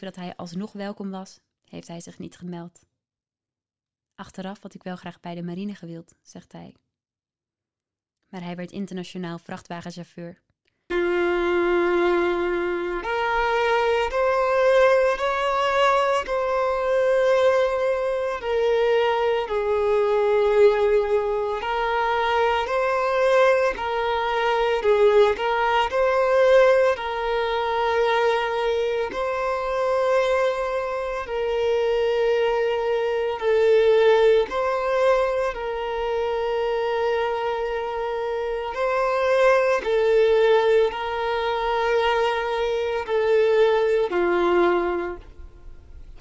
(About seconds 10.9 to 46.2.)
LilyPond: \new Staff \with { instrumentName = "violin" } { \time 4/4 \tempo 4 = 56 f'2 ais'4 c''4 | cis''4 c''2 ais'4 | gis'2 ais'4 c''4 | ais'4 gis'8 ais'8 c''4 ais'4~ |
ais'4 c''2 ais'4~ | ais'4 a'4 c''4 ais'4~ | ais'2 c''4 a'4 | ais'2 a'4 f'4 | }